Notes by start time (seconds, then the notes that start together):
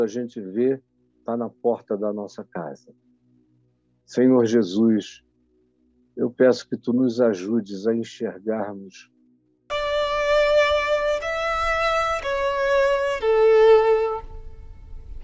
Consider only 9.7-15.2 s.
9.70 D5
11.21 E5
12.23 C#5
13.20 A4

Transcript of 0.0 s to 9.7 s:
a gente vê, está na porta da nossa casa. Senhor Jesus, eu peço que tu nos ajudes a enxergarmos